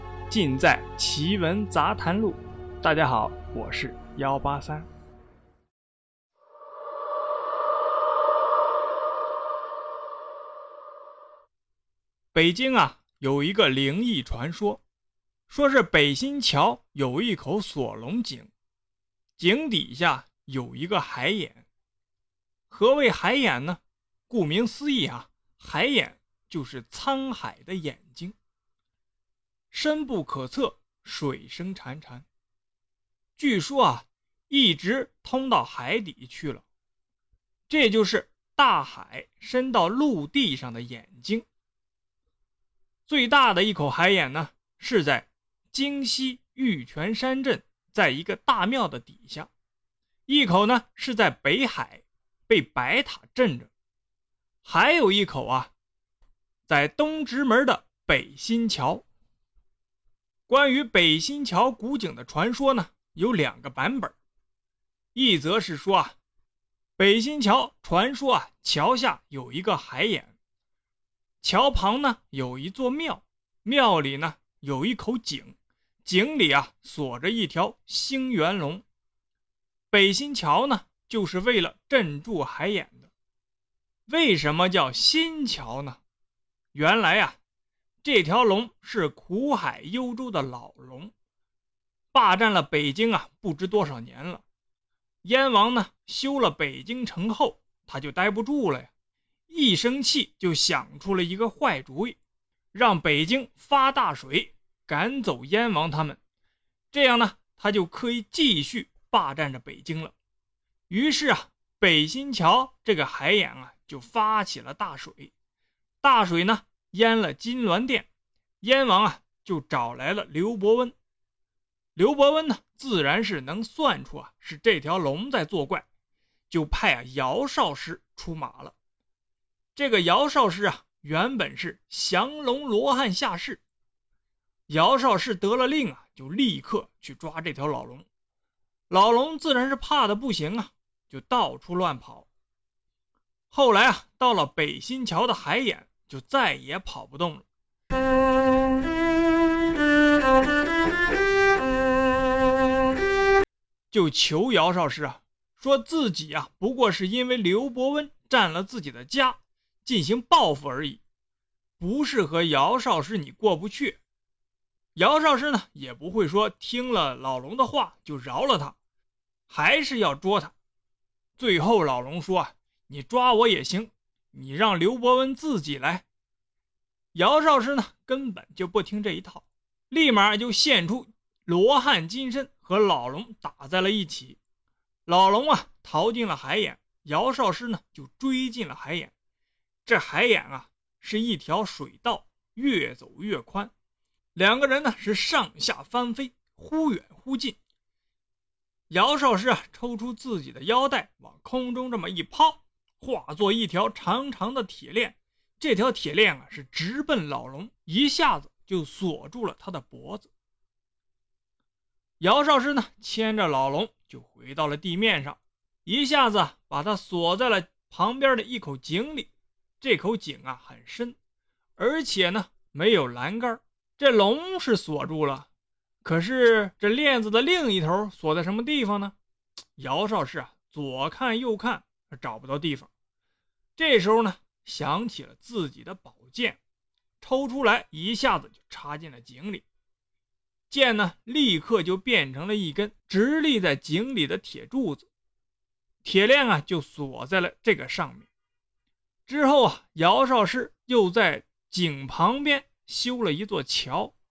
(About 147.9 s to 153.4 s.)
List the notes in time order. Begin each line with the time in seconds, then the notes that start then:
147.90 C4
148.83 E4
149.76 D4
150.21 C4
150.45 D4
150.66 E4
150.90 F4
151.14 G4
151.58 C4
152.97 G4